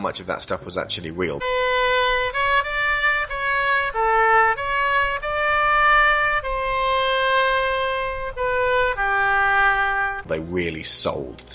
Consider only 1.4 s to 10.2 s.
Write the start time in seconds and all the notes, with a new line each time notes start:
1.40 B4
2.33 C#5
2.63 D5
3.29 C#5
3.94 A4
4.56 C#5
5.22 D5
6.42 C5
8.36 B4
8.96 G4